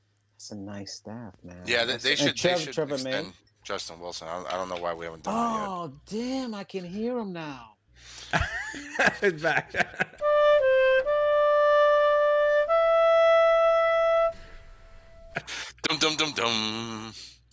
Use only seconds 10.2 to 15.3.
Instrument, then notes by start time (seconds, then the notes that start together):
clarinet
10.20 D5
10.60 C5
11.04 D5
12.67 E5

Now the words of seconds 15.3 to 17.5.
Dum dum dum dum.